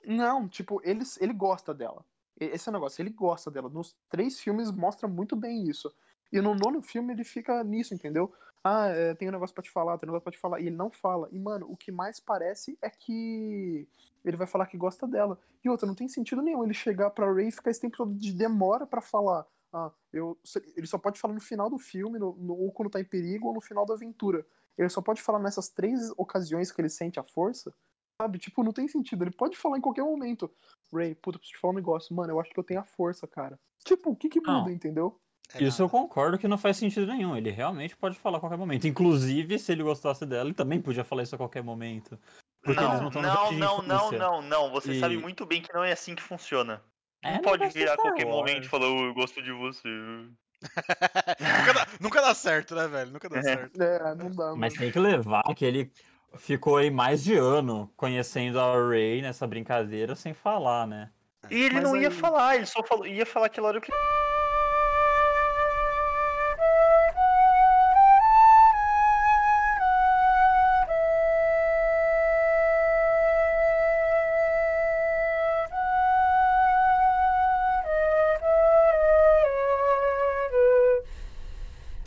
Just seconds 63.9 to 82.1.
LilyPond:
\new Staff \with { instrumentName = "flute" } { \time 4/4 \tempo 4 = 112 d''1~ | d''4 e''4 fis''4. g''8 | a''4 gis''2 fis''4~ | fis''4 e''2.~ |
e''1~ | e''2 fis''2~ | fis''2 dis''4 e''4 | dis''4 cis''2 b'4 | }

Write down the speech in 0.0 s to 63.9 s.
Não, tipo, ele, ele gosta dela. Esse é o negócio, ele gosta dela. Nos três filmes mostra muito bem isso. E no nono filme ele fica nisso, entendeu? Ah, é, tem um negócio pra te falar, tem um negócio pra te falar. E ele não fala. E, mano, o que mais parece é que ele vai falar que gosta dela. E outra, não tem sentido nenhum ele chegar pra Ray e ficar esse tempo todo de demora pra falar. Ah, eu. Ele só pode falar no final do filme, no, no- ou quando tá em perigo, ou no final da aventura. Ele só pode falar nessas três ocasiões que ele sente a força. Sabe? Tipo, não tem sentido. Ele pode falar em qualquer momento. Ray, puta, preciso te falar um negócio. Mano, eu acho que eu tenho a força, cara. Tipo, o que que Não. muda, entendeu? É Isso eu concordo que não faz sentido nenhum. Ele realmente pode falar a qualquer momento. Inclusive, se ele gostasse dela, ele também podia falar isso a qualquer momento. Porque eles não Não, estão não, não, não, não, não. Você E- sabe muito bem que não é assim que funciona. É, Não não pode virar a Star qualquer Wars. momento e falar, "Oh, eu gosto de você. nunca, dá, nunca dá certo, né, velho? Nunca dá É. certo. É, não dá, Mas mano. tem que levar que ele ficou aí mais de ano conhecendo a Ray nessa brincadeira sem falar, né? E ele Mas não ia aí- falar, ele só falou, ia falar aquela hora que